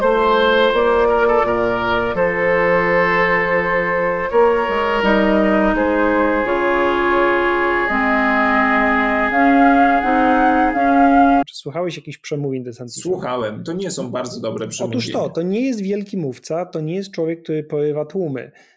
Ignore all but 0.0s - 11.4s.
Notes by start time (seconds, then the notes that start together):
0.00 A3 F4 C5
0.72 A#3 D5
1.08 A#4
1.28 A4
1.43 A#2 A#4
2.14 F3 A4 C5
4.29 A#3 A#4 C#5
4.68 G#3
5.02 G3 D#4 D#5
5.73 G#3 G#4 C5
6.44 C#3 F4 C#5
7.87 G#3 C4 D#5
9.30 C#4 F5
10.00 C4 D#4 F#5
10.73 C#4 F5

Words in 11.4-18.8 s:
Czy słuchałeś jakichś przemówień DeSantisa? Słuchałem, to nie są bardzo dobre przemówienia. Otóż to, to nie jest wielki mówca, to nie jest człowiek, który porywa tłumy.